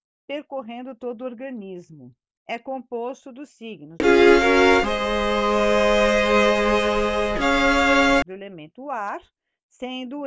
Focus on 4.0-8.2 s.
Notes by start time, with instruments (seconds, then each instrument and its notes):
4.00 cello C#4, viola F4, violin G#4 F5
4.39 viola F#4, violin A#4
4.82 cello G#3, viola G#4, violin C5 D#5
7.38 cello C#4, violin C#5 F5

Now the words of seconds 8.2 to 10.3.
do elemento ar, sendo